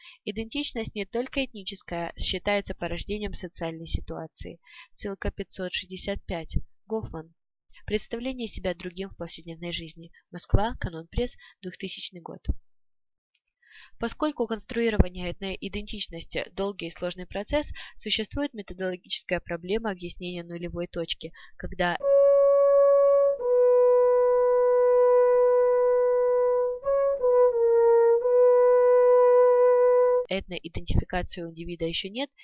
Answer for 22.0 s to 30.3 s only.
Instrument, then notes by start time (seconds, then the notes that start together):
horn
22.00 C#5
23.39 B4
26.82 C#5
27.19 B4
27.52 A#4
28.21 B4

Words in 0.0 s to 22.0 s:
Идентичность не только этническая, считается порождением социальной ситуации. Ссылка 565. Гофман. Представление себя другим в повседневной жизни. Москва. Канон пресс. 2000 год. Поскольку конструирование этной идентичности– долгий и сложный процесс, существует методологическая проблема объяснения нулевой точки, когда